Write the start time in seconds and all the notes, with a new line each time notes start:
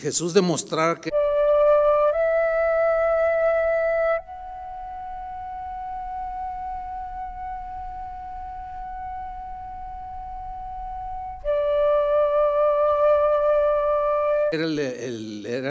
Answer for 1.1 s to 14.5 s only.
1.10 D5
2.12 E5
4.18 F#5
11.43 D5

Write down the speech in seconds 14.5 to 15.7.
era el, era